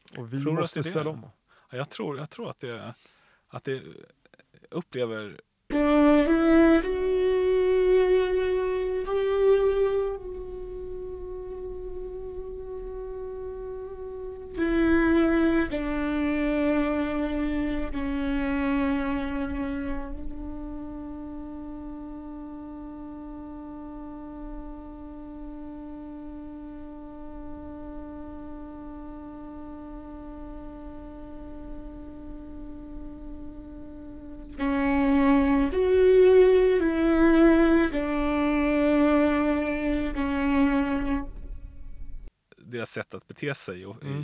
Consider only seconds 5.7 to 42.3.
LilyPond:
\new Staff \with { instrumentName = "viola" } { \time 4/4 \tempo 4 = 54 d'8 e'8 fis'2 g'4 | fis'1 | e'4 d'2 cis'4~ | cis'4 d'2.~ |
d'1~ | d'1~ | d'2 cis'4 fis'4 | e'4 d'2 cis'4 | }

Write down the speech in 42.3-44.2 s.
deras sätt att bete sig och, Mm.